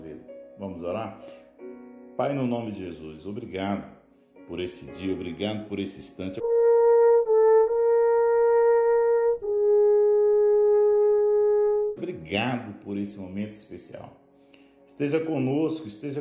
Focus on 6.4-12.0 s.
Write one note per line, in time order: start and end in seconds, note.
6.40 7.26 A#4
7.26 7.67 A4
7.67 9.39 A#4
9.42 11.96 G#4